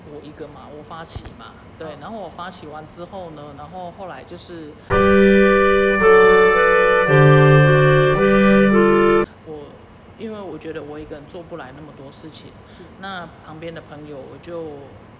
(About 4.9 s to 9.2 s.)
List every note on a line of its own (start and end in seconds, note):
4.90 5.98 G3
4.90 5.98 G4
4.90 6.00 B4
4.90 9.24 D5
5.98 7.07 F#3
5.98 7.07 A4
5.98 6.54 A4
6.54 7.07 B4
7.07 8.14 D3
7.07 7.61 G4
7.07 8.16 C5
7.62 8.17 F#4
8.14 9.23 G3
8.14 8.71 G4
8.14 8.71 B4
8.71 9.24 F4
8.71 9.24 A4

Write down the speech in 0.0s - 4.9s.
我一个嘛，我发起嘛，对。然后我发起完之后呢，然后后来就是